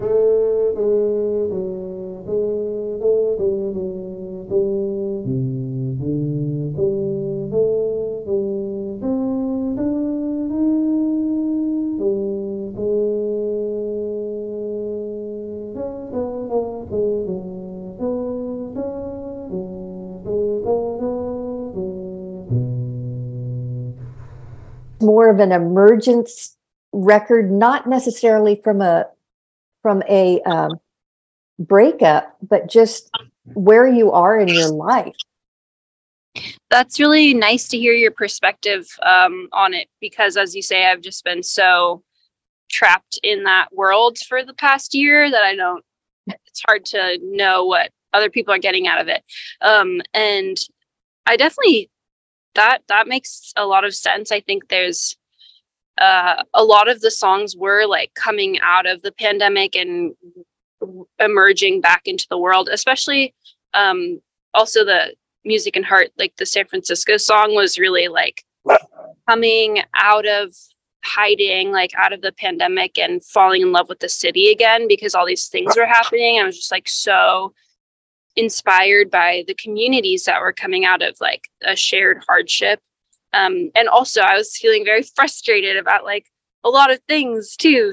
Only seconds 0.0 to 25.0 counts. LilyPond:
\new Staff \with { instrumentName = "tuba" } { \time 4/4 \tempo 4 = 80 a4 gis4 fis4 gis4 | a8 g8 fis4 g4 c4 | d4 g4 a4 g4 | c'4 d'4 dis'2 |
g4 gis2.~ | gis4 cis'8 b8 ais8 gis8 fis4 | b4 cis'4 fis4 gis8 ais8 | b4 fis4 b,2 | }